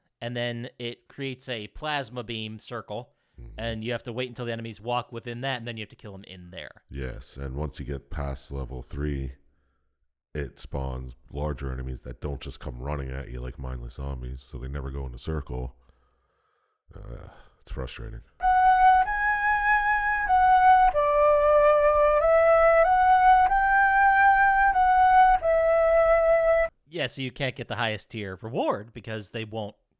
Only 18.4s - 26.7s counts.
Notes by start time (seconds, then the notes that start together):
18.40 F#5
19.04 G#5
20.26 F#5
20.93 D5
22.20 E5
22.84 F#5
23.48 G5
24.73 F#5
25.41 E5